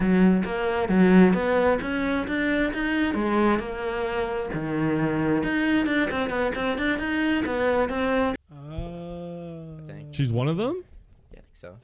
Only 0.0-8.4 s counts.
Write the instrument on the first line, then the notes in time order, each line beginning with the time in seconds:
cello
0.00 F#3
0.44 A#3
0.88 F#3
1.33 B3
1.81 C#4
2.27 D4
2.73 D#4
3.14 G#3
3.59 A#3
4.53 D#3
5.43 D#4
5.86 D4
6.10 C4
6.29 B3
6.55 C4
6.78 D4
6.98 D#4
7.45 B3
7.89 C4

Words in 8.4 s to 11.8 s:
Oh, I think. She's one of them. Yeah, I think so.